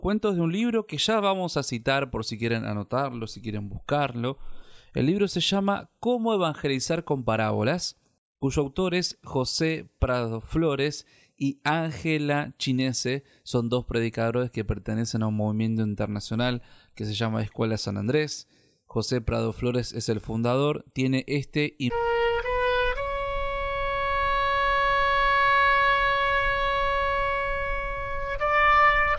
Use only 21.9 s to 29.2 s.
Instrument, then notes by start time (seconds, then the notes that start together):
oboe
21.90 A#4
22.44 B4
22.95 C#5
28.39 D5